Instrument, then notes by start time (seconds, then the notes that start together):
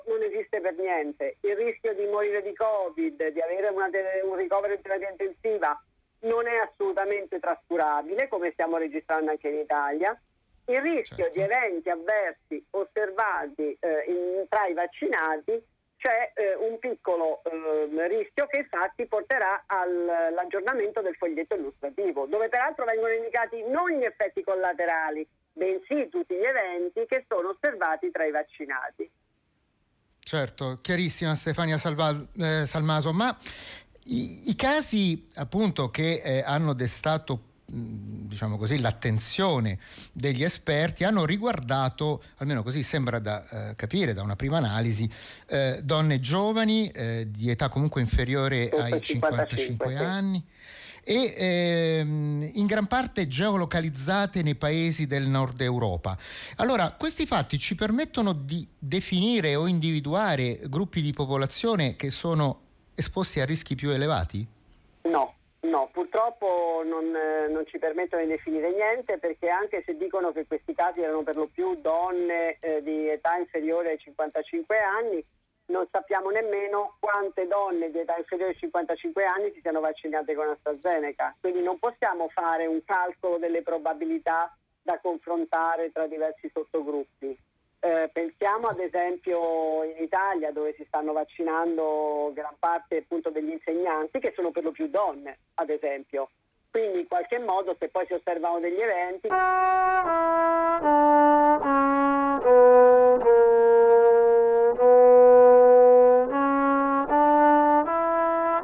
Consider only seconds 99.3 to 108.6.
trombone
99.30 F#4
100.05 E4
100.82 D4
101.63 C#4
102.42 B3
103.21 A#3
104.75 B3
106.29 C#4
107.10 D4
107.85 E4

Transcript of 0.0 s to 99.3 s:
non esiste per niente, il rischio di morire di Covid, di avere una, un ricovero in terapia intensiva non è assolutamente trascurabile come stiamo registrando anche in Italia. Il rischio certo. di eventi avversi osservati in, tra i vaccinati c'è eh, un piccolo eh, rischio che infatti porterà all'aggiornamento del foglietto illustrativo, dove peraltro vengono indicati non gli effetti collaterali, bensì tutti gli eventi che sono osservati tra i vaccinati. Certo, chiarissima Stefania Salval- eh, Salmaso, ma i, i, casi appunto che eh, hanno destato diciamo così, l'attenzione degli esperti hanno riguardato, almeno così sembra da eh, capire da una prima analisi, eh, donne giovani eh, di età comunque inferiore ai 55, 55 anni e ehm, in gran parte geolocalizzate nei paesi del nord Europa. Allora, questi fatti ci permettono di definire o individuare gruppi di popolazione che sono esposti a rischi più elevati? No, No, purtroppo non, eh, non, ci permettono di definire niente perché anche se dicono che questi casi erano per lo più donne eh, di età inferiore ai 55 anni, non sappiamo nemmeno quante donne di età inferiore ai 55 anni si siano vaccinate con AstraZeneca. Quindi non possiamo fare un calcolo delle probabilità da confrontare tra diversi sottogruppi. Eh, pensiamo ad esempio in Italia dove si stanno vaccinando gran parte appunto degli insegnanti che sono per lo più donne, ad esempio. Quindi in qualche modo se poi si osservano degli eventi